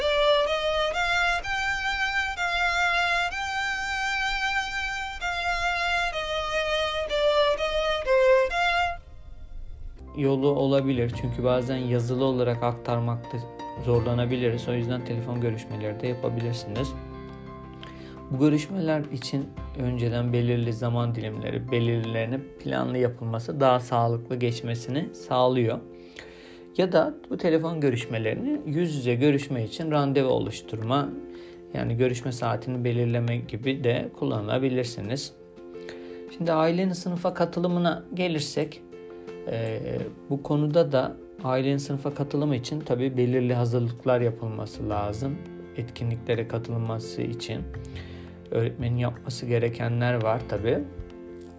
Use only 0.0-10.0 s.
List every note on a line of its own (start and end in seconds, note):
0.00 0.46 D5
0.46 0.93 D#5
0.93 1.40 F5
1.43 2.36 G5
2.36 3.30 F5
3.30 5.19 G5
5.20 6.12 F5
6.12 7.07 D#5
7.09 7.56 D5
7.57 8.04 D#5
8.05 8.50 C5
8.50 8.97 F5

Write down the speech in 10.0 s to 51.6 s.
yolu olabilir. Çünkü bazen yazılı olarak aktarmakta zorlanabiliriz. O yüzden telefon görüşmeleri de yapabilirsiniz. Bu görüşmeler için önceden belirli zaman dilimleri, belirlilerine planlı yapılması daha sağlıklı geçmesini sağlıyor. Ya da bu telefon görüşmelerini yüz yüze görüşme için randevu oluşturma, yani görüşme saatini belirleme gibi de kullanabilirsiniz. Şimdi ailenin sınıfa katılımına gelirsek, e, bu konuda da ailenin sınıfa katılımı için tabi belirli hazırlıklar yapılması lazım. Etkinliklere katılması için öğretmenin yapması gerekenler var tabi.